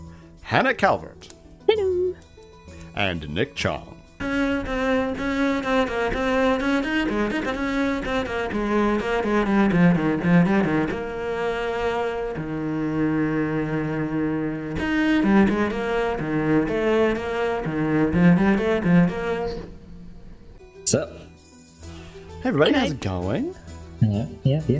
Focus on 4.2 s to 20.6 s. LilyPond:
\new Staff \with { instrumentName = "cello" } { \time 4/4 \tempo 4 = 125 cis'4 c'4 cis'4 c'8 ais8 | c'4 cis'8 dis'8 gis8 dis'16 c'16 cis'4 | c'8 ais8 gis4 ais8 gis8 g8 f8 | dis8 f8 g8 dis8 ais2~ |
ais4 dis2.~ | dis2 dis'4 g8 gis8 | ais4 dis4 a4 ais4 | dis4 f8 g8 a8 f8 ais4 | }